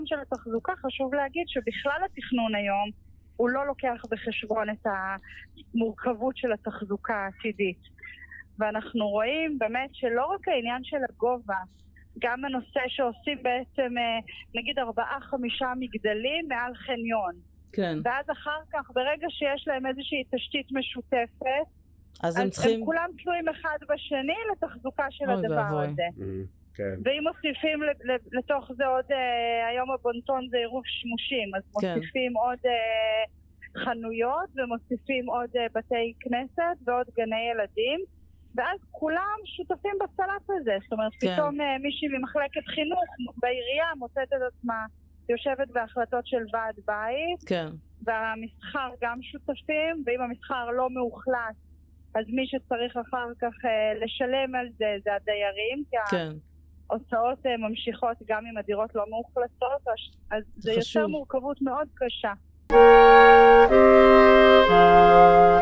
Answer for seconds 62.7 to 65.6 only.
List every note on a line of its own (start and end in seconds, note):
62.70 63.67 A#3
62.70 63.68 A#4
62.70 63.67 C#5
62.70 63.68 G5
63.67 64.64 C4
63.67 64.65 G4
63.67 65.62 C5
63.67 64.64 D#5
64.65 65.62 F3
64.65 65.61 G#4
64.65 65.62 F5